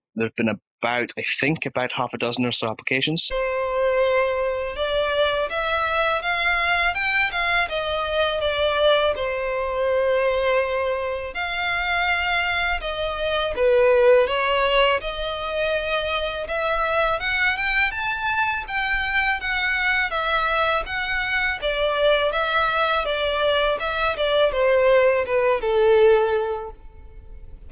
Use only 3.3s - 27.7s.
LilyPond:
\new Staff \with { instrumentName = "violin" } { \time 4/4 \tempo 4 = 82 c''2 d''4 e''4 | f''4 g''8 f''8 dis''4 d''4 | c''2. f''4~ | f''4 dis''4 b'4 cis''4 |
dis''2 e''4 fis''8 g''8 | a''4 g''4 fis''4 e''4 | fis''4 d''4 e''4 d''4 | e''8 d''8 c''4 b'8 a'4. | }